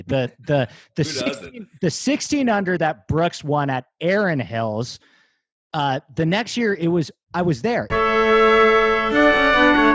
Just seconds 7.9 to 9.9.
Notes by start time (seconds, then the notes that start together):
7.90 A3 A4 C#5 E5
9.11 D4 D5 F#5
9.36 C#4
9.53 B3 D4
9.75 A3 C#5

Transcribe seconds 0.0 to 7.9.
The the the 16, the 16 under that Brooks won at Erin Hills. Uh, the next year it was I was there.